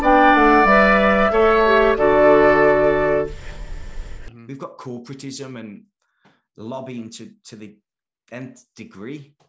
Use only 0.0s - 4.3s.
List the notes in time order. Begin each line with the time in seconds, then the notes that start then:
0.00 B3 D4 D5 G5
0.34 A3 F#5
0.64 G3 B4 E5
1.30 A3 A4 C#5
1.65 G4
1.96 D3 F#4 A4 D5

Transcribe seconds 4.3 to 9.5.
Mhm. We've got corporatism and lobbying to to the nth degree.